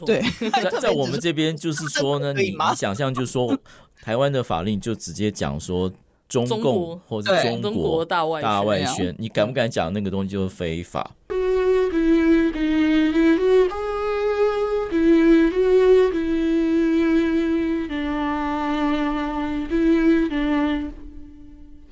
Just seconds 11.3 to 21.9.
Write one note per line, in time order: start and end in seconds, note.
11.30 11.90 F#4
11.92 12.52 E4
12.54 13.13 D#4
13.13 13.37 E4
13.37 13.67 F#4
13.69 14.89 G#4
14.91 15.51 E4
15.51 16.11 F#4
16.12 17.89 E4
17.89 19.69 D4
19.70 20.30 E4
20.30 20.90 D4